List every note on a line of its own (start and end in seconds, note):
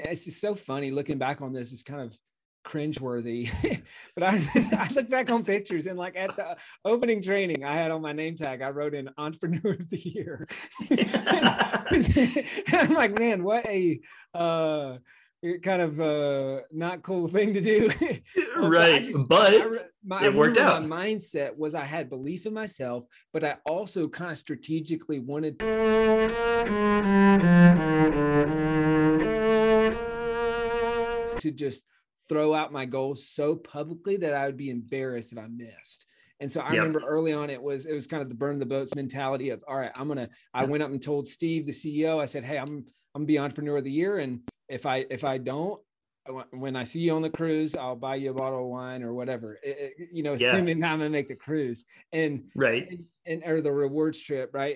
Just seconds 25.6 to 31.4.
25.60 26.29 A3
26.29 26.65 A#3
26.68 27.03 G#3
27.03 27.39 G3
27.41 27.76 F3
27.76 28.12 D#3
28.13 28.46 D3
28.46 29.18 D#3
29.22 29.92 A3
29.92 31.36 A#3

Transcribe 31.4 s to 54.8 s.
to just throw out my goals so publicly that I would be embarrassed if I missed. And so I yep. remember early on, it was it was kind of the burn the boats mentality of all right, I'm gonna. I went up and told Steve, the CEO, I said, hey, I'm I'm gonna be entrepreneur of the year, and if I if I don't, when I see you on the cruise, I'll buy you a bottle of wine or whatever. It, it, you know, yeah. assuming I'm gonna make the cruise and right and, and or the rewards trip, right?